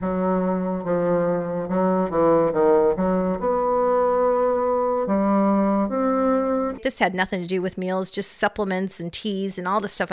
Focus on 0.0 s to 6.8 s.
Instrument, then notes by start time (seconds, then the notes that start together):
bassoon
0.01 F#3
0.83 F3
1.68 F#3
2.10 E3
2.52 D#3
2.96 F#3
3.39 B3
5.06 G3
5.88 C4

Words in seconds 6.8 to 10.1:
This had nothing to do with meals, just supplements and teas and all the stuff